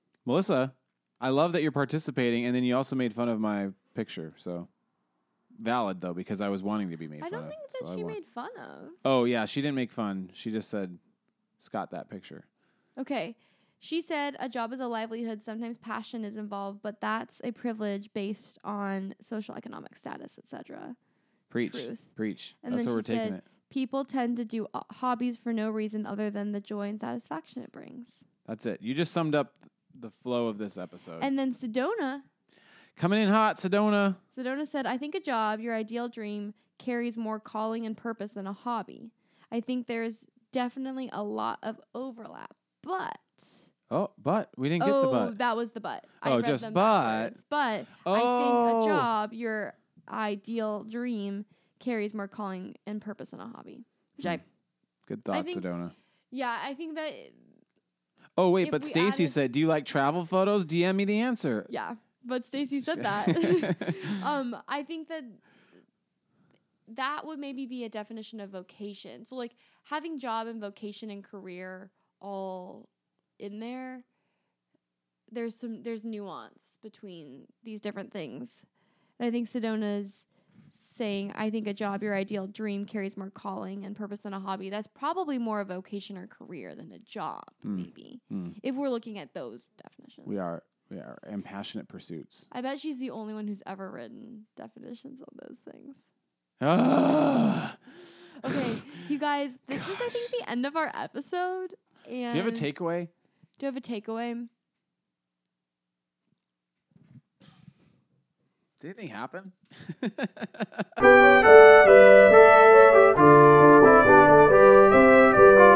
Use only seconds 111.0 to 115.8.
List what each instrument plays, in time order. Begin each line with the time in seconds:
111.00 tuba B3, trombone G4, horn B4, trumpet G5
111.20 horn C#5
111.42 tuba A3, trombone A4, horn D5, trumpet F#5
111.85 tuba G3, trombone B4, trumpet E5
112.29 tuba A3, trombone A4
112.71 horn C#5
112.93 trombone G4
113.16 tuba D3, trombone F4, horn A4, trumpet D5
113.59 tuba D4
113.82 tuba C4, trombone E4
114.04 tuba B3, trombone D4, horn G4
114.27 tuba A3, horn A4
114.47 tuba G3, trombone G4, horn B4
114.90 tuba C4, horn C5, trumpet E5
115.33 tuba G3, horn B4, trumpet D5
115.57 trombone F4